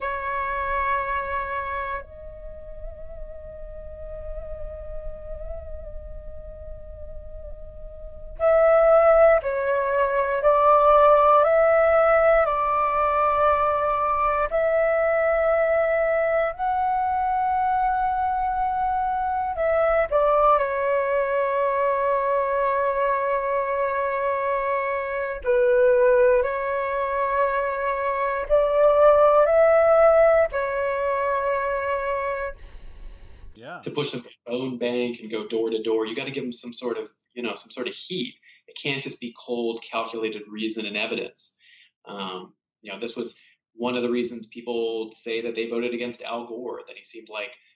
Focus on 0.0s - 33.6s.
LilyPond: \new Staff \with { instrumentName = "flute" } { \time 4/4 \tempo 4 = 59 cis''2 dis''2~ | dis''1~ | dis''16 e''4 cis''4 d''4 e''8.~ | e''16 d''2 e''4.~ e''16~ |
e''16 fis''2. e''8 d''16~ | d''16 cis''2.~ cis''8.~ | cis''4 b'4 cis''2 | d''4 e''4 cis''2 | }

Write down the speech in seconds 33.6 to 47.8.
yeah. to push them to phone bank and go door to door. You got to give them some sort of, you know, some sort of heat. It can't just be cold, calculated reason and evidence. Um, you know, this was one of the reasons people say that they voted against Al Gore, that he seemed like